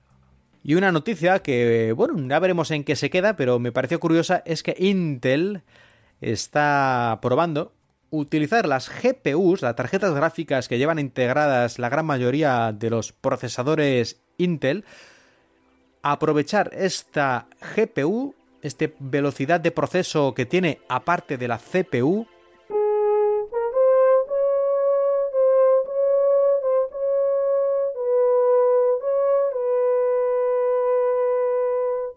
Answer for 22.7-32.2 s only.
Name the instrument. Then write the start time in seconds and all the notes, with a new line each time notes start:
horn
22.70 G#4
23.52 A#4
23.72 C5
24.27 C#5
25.32 C5
25.85 C#5
26.61 C5
26.91 C#5
27.95 B4
29.00 C#5
29.52 B4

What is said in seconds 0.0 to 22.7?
Y una noticia que, bueno, ya veremos en qué se queda, pero me pareció curiosa, es que Intel está probando utilizar las GPUs, las tarjetas gráficas que llevan integradas la gran mayoría de los procesadores Intel, aprovechar esta GPU, esta velocidad de proceso que tiene aparte de la CPU,